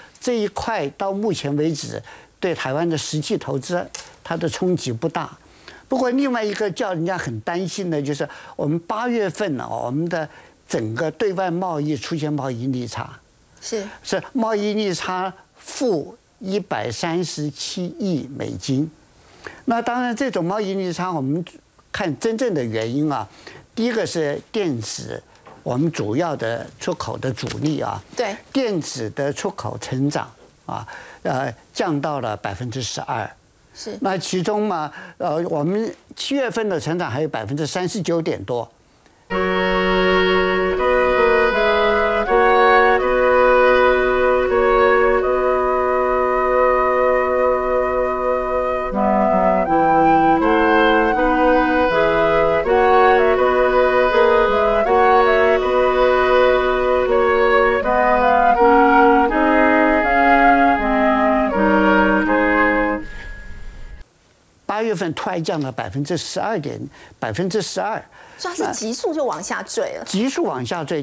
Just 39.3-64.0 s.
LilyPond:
<<
  \new Staff \with { instrumentName = "flute" } { \time 4/4 \tempo 4 = 81 cis''2 dis''4 e''4 | fis''4 dis''2 cis''4 | dis''1~ | dis''4 e''4 g''4 fis''4~ |
fis''4 e''4 fis''8. e''16 dis''4~ | dis''8 e''8 fis''8 e''8 dis''2 | cis''4 dis''8 f''8 fis''4 dis''4 | f''4 dis''4 cis''4 c''4 | }
  \new Staff \with { instrumentName = "oboe" } { \time 4/4 ais'2 b'2 | cis''4 b'2 cis''4 | b'1~ | b'2. c''4 |
b'2 cis''4 b'4~ | b'4 cis''4 b'2 | cis''4 b'4 ais'4 gis'4~ | gis'2 ais'4 gis'4 | }
  \new Staff \with { instrumentName = "clarinet" } { \time 4/4 fis'2. gis'4 | fis'1~ | fis'1~ | fis'4 b4 e'2 |
dis'4 gis'4 fis'2 | gis'4 fis'2.~ | fis'4 b4 cis'4 dis'4 | cis'4 c'4 dis'2 | }
  \new Staff \with { instrumentName = "bassoon" } { \time 4/4 fis2 b8 ais8 gis4 | ais4 b2 ais4 | b1~ | b4 g8 fis8 e4 a4 |
b4 e4 ais4 b4 | ais8 gis8 ais4 b2 | ais4 gis4 ais4 c'4 | cis'4 gis4 g4 gis4 | }
>>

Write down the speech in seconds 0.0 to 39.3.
这一块到目前为止对台湾的实际投资它的冲击不大。不过另外一个叫人家很担心的就是我们八月份呢，我们的整个对外贸易出现贸易逆差，是是贸易逆差负。一百三十七亿美金，那当然这种贸易逆差，我们看真正的原因啊。第一个是电子，我们主要的出口的主力啊。对。电子的出口成长啊，呃，降到了百分之十二。是。那其中嘛，呃，我们七月份的成长还有百分之三十九点多，